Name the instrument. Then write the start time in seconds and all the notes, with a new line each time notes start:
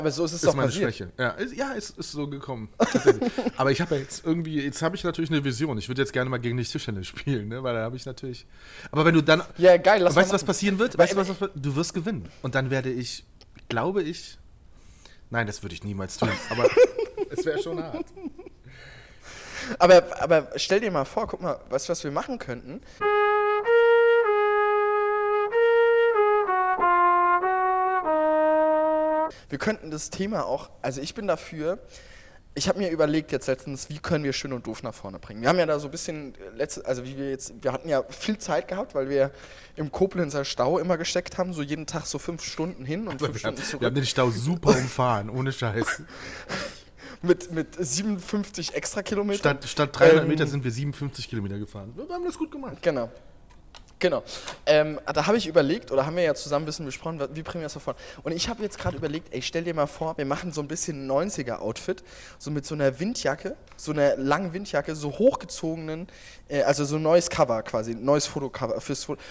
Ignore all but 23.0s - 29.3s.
trombone
23.00 G#4
23.64 A#4
24.24 G#4
25.51 A#4
26.14 G#4
26.47 F#4
26.80 F4
27.41 F#4
28.04 D#4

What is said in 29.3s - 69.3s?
Wir könnten das Thema auch, also ich bin dafür, ich habe mir überlegt jetzt letztens, wie können wir schön und doof nach vorne bringen. Wir haben ja da so ein bisschen, letzte, also wie wir jetzt, wir hatten ja viel Zeit gehabt, weil wir im Koblenzer Stau immer gesteckt haben, so jeden Tag so fünf Stunden hin und fünf Wir Stunden haben, zurück. wir haben den Stau super umfahren, ohne Scheiß. mit, mit 57 extra Kilometern. Statt, statt 300 Ähm, Meter sind wir 57 Kilometer gefahren. Wir haben das gut gemacht. Genau. Genau. Ähm, da habe ich überlegt, oder haben wir ja zusammen ein bisschen besprochen, wie bringen wir das vorne. Und ich habe jetzt gerade überlegt, ey, stell dir mal vor, wir machen so ein bisschen 90er-Outfit, so mit so einer Windjacke, so einer langen Windjacke, so hochgezogenen, äh, also so ein neues Cover quasi, ein neues Fotocover fürs Foto.